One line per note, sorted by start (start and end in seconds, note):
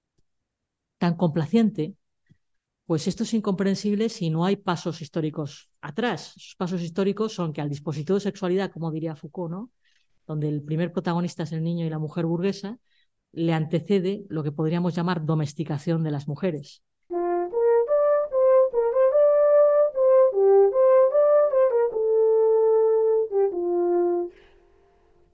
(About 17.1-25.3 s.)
17.10 17.50 F4
17.52 17.87 A#4
17.87 18.27 D5
18.31 18.71 C5
18.73 18.92 A#4
18.92 19.11 C5
19.11 19.91 D5
19.94 20.32 C5
20.32 20.71 G4
20.71 21.11 C5
21.11 21.51 D5
21.51 21.70 C5
21.70 21.90 A#4
21.92 23.30 A4
23.30 23.50 G4
23.52 24.32 F4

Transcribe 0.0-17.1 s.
tan complaciente, pues esto es incomprensible si no hay pasos históricos atrás. Esos pasos históricos son que al dispositivo de sexualidad, como diría Foucault, ¿no? donde el primer protagonista es el niño y la mujer burguesa, le antecede lo que podríamos llamar domesticación de las mujeres